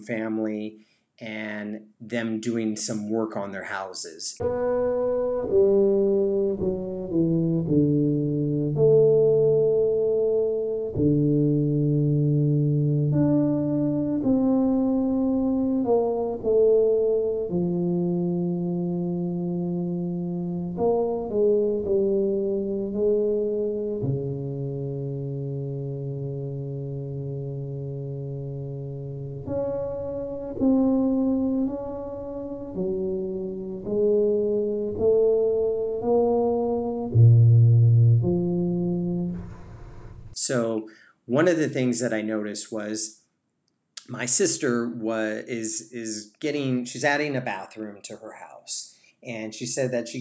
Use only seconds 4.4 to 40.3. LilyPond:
\new Staff \with { instrumentName = "tuba" } { \time 4/4 \tempo 4 = 55 b4 g4 fis8 e8 d4 | a2 d2 | d'4 c'4. ais8 a4 | f2. ais8 gis8 |
g4 gis4 cis2~ | cis2. cis'4 | c'4 cis'4 fis4 gis4 | a4 ais4 ais,4 f4 | }